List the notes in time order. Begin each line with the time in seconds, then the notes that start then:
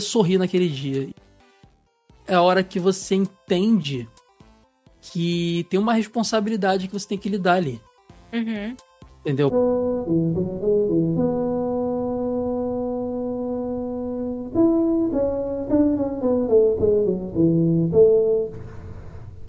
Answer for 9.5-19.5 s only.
9.50 B3
10.06 E3
10.34 F#3
10.61 G#3
10.88 E3
11.16 B3
14.54 E4
15.12 C#4
15.70 D4
15.96 C#4
16.21 B3
16.48 A3
16.79 G#3
17.05 F#3
17.35 E3
17.92 A3